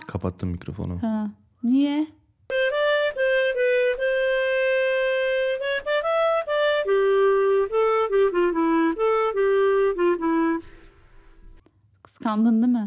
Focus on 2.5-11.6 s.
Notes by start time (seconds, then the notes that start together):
2.50 C5
2.71 D5
3.15 C5
3.54 B4
3.97 C5
5.60 C#5
5.85 D5
6.02 E5
6.46 D5
6.85 G4
7.69 A4
8.09 G4
8.31 F4
8.52 E4
8.95 A4
9.33 G4
9.95 F4
10.18 E4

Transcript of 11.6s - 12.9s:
Kıskandın değil mi?